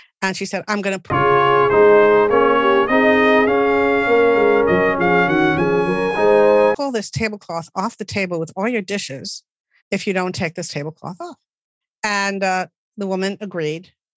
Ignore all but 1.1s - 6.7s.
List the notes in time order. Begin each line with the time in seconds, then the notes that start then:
1.10 C#3 F4 G#4 C#5
1.69 G#3 D#4 C5
2.29 A#3 C#4 C#5
2.60 G4
2.87 C4 D#4 G#4 D#5
3.47 C#4 F5
4.07 A#3 A#4
4.35 G#3
4.66 F#3 D#5
4.97 F3 G#4 F5
5.26 D#3 F#4 F#5
5.56 F3 G#4 G#5
5.86 F#3 A#4
6.15 G#3 D#4 C5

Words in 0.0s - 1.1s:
and she said, "I'm going to